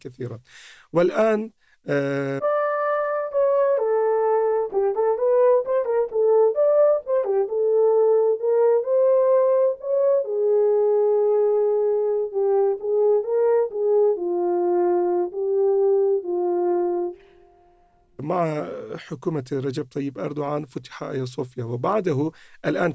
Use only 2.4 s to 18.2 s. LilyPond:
\new Staff \with { instrumentName = "horn" } { \time 4/4 \tempo 4 = 130 d''2 cis''4 a'4~ | a'4 g'8 a'8 b'4 c''8 ais'8 | a'4 d''4 c''8 g'8 a'4~ | a'4 ais'4 c''2 |
cis''4 gis'2.~ | gis'4. g'4 gis'4 ais'8~ | ais'8 gis'4 f'2~ f'8 | g'2 f'2 | }